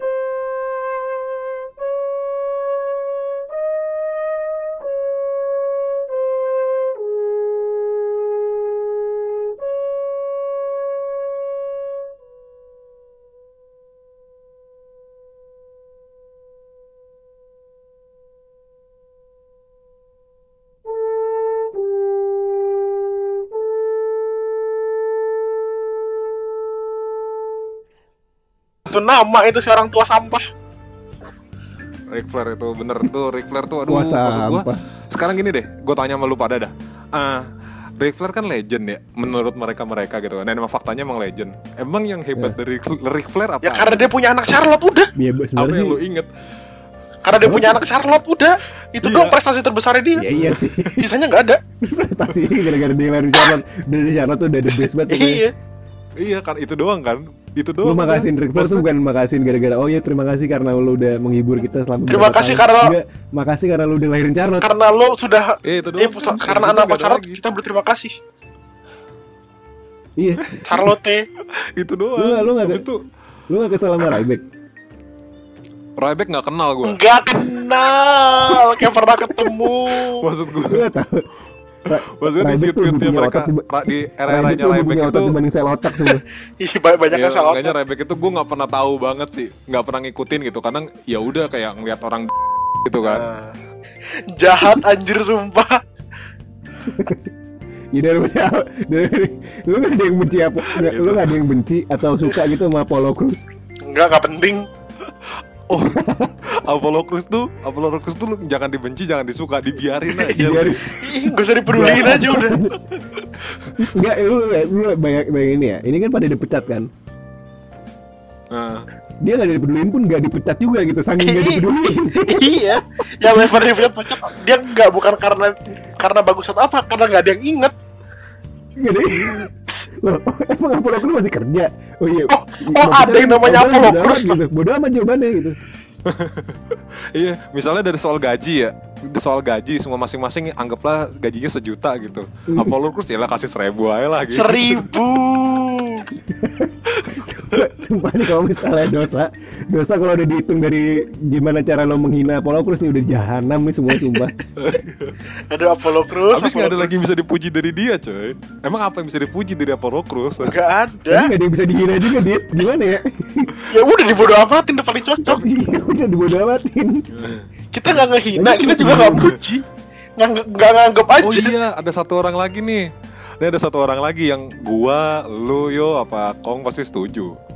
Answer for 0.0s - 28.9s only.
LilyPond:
\new Staff \with { instrumentName = "horn" } { \time 4/4 \tempo 4 = 69 c''2 cis''2 | dis''4. cis''4. c''4 | gis'2. cis''4~ | cis''2 b'2~ |
b'1~ | b'1 | a'4 g'2 a'4~ | a'1 | }